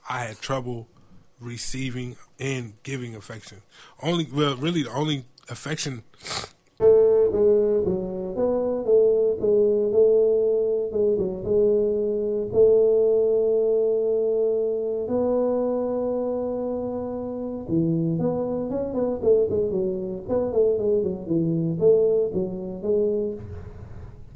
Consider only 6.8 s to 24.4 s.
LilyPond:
\new Staff \with { instrumentName = "tuba" } { \time 4/4 \tempo 4 = 116 a4 gis4 fis4 b4 | a4 gis4 a2 | gis8 fis8 gis2 a4~ | a1 |
b1~ | b4 e4 b4 cis'8 b8 | a8 gis8 fis4 b8 a8 gis8 fis8 | e4 a4 fis4 gis4 | }